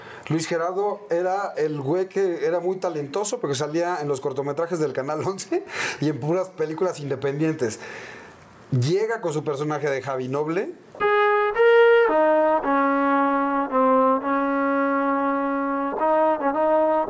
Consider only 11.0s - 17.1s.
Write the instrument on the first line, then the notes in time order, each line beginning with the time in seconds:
trombone
11.00 G#4
11.55 A#4
12.08 D#4
12.63 C#4
13.70 C4
14.21 C#4
15.99 D#4
16.40 C#4
16.53 D#4